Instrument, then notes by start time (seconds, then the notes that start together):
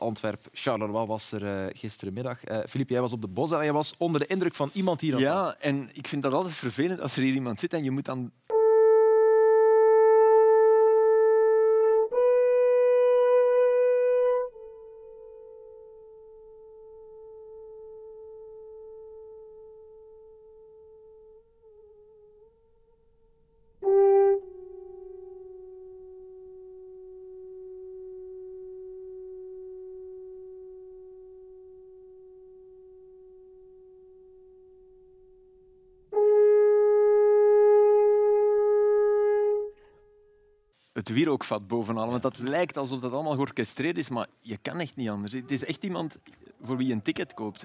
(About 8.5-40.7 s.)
horn
8.50 A4
12.12 B4
14.52 A4
23.82 G4
24.40 F#4
36.12 G#4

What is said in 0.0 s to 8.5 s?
Antwerp-Charleroi was er eh, gisterenmiddag. Eh Filip, jij was op de bos en jij was onder de indruk van iemand hier. Ja, en ik vind dat altijd vervelend als er hier iemand zit en je moet dan